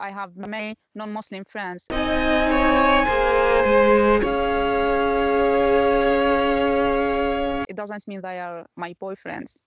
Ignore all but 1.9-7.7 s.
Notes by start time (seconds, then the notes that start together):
1.90 C4 D#4 D#5 G#5
2.50 C#5
3.05 A#3 G#4 C5
3.64 G#3
4.21 C#4 C#5 F5